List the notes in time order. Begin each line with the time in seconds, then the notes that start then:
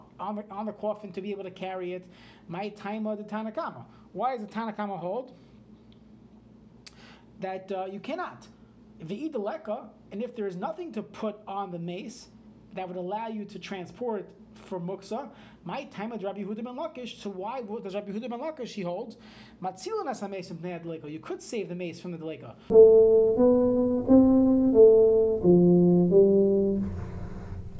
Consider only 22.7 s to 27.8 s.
22.70 A3
23.36 B3
24.08 C4
24.73 A3
25.43 F3
26.10 G3